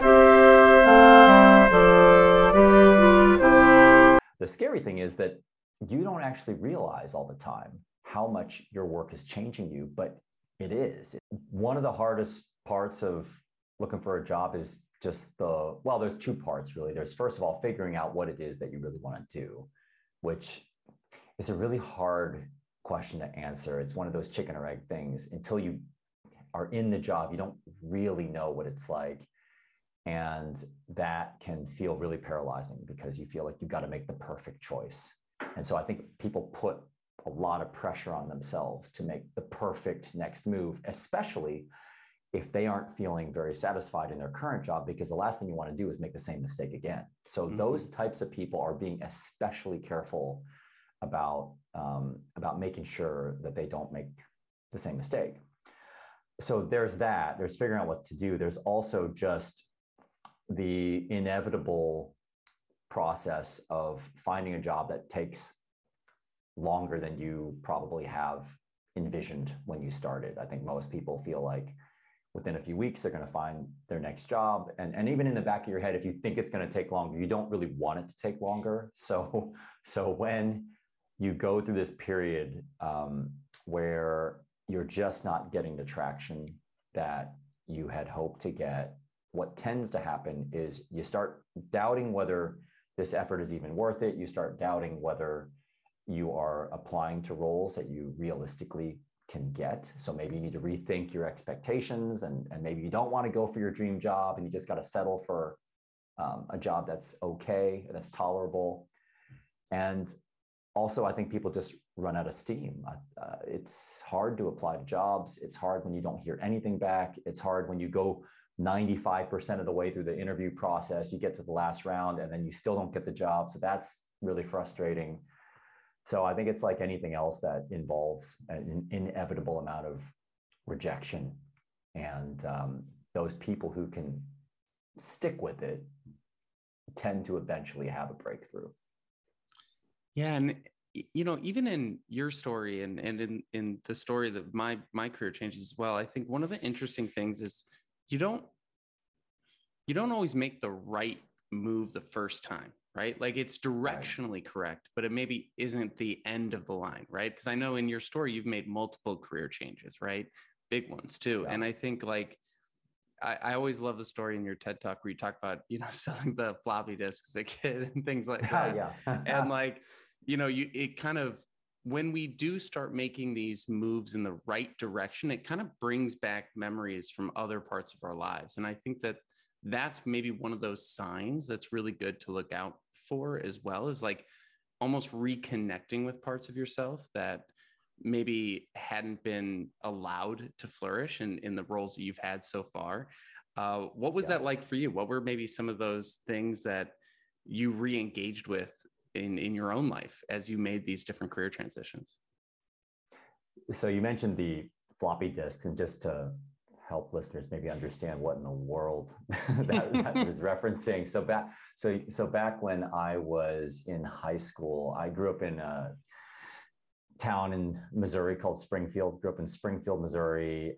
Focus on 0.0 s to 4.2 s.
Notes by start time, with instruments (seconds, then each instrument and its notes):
0.00 bassoon C4, clarinet G4, oboe C5, flute E5
0.81 bassoon A3, clarinet C4, flute F5
1.26 bassoon G3, flute E5
1.70 bassoon F3, clarinet A4, flute D5
2.53 bassoon G3, clarinet G4, oboe B4
2.97 clarinet F4
3.38 bassoon C3, clarinet E4, oboe G4, flute C5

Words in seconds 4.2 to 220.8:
the scary thing is that you don't actually realize all the time how much your work is changing you, but it is. One of the hardest parts of looking for a job is just the, well, there's two parts really. There's first of all, figuring out what it is that you really want to do, which is a really hard question to answer. It's one of those chicken or egg things. Until you are in the job, you don't really know what it's like. And that can feel really paralyzing because you feel like you've got to make the perfect choice. And so I think people put a lot of pressure on themselves to make the perfect next move, especially if they aren't feeling very satisfied in their current job, because the last thing you want to do is make the same mistake again. So mm-hmm. those types of people are being especially careful about um, about making sure that they don't make the same mistake. So there's that. There's figuring out what to do. There's also just the inevitable process of finding a job that takes longer than you probably have envisioned when you started. I think most people feel like within a few weeks they're going to find their next job and, and even in the back of your head if you think it's going to take longer you don't really want it to take longer so so when you go through this period um, where you're just not getting the traction that you had hoped to get what tends to happen is you start doubting whether this effort is even worth it. You start doubting whether you are applying to roles that you realistically can get. So maybe you need to rethink your expectations and, and maybe you don't want to go for your dream job and you just got to settle for um, a job that's okay, that's tolerable. And also, I think people just run out of steam. Uh, it's hard to apply to jobs. It's hard when you don't hear anything back. It's hard when you go 95% of the way through the interview process, you get to the last round and then you still don't get the job. So that's really frustrating. So I think it's like anything else that involves an inevitable amount of rejection. And um, those people who can stick with it tend to eventually have a breakthrough. Yeah. And you know, even in your story and, and in, in the story that my my career changes as well, I think one of the interesting things is you don't you don't always make the right move the first time right like it's directionally correct but it maybe isn't the end of the line right because i know in your story you've made multiple career changes right big ones too yeah. and i think like I, I, always love the story in your TED talk where you talk about, you know, selling the floppy disks as a kid and things like oh, that. yeah. and like, you know, you it kind of when we do start making these moves in the right direction, it kind of brings back memories from other parts of our lives. And I think that that's maybe one of those signs that's really good to look out for as well is like almost reconnecting with parts of yourself that maybe hadn't been allowed to flourish in, in the roles that you've had so far. Uh, what was yeah. that like for you? What were maybe some of those things that you re-engaged with in in your own life as you made these different career transitions? So you mentioned the floppy disks, and just to help listeners maybe understand what in the world that, that was referencing. So back so so back when I was in high school, I grew up in a town in Missouri called Springfield. Grew up in Springfield, Missouri.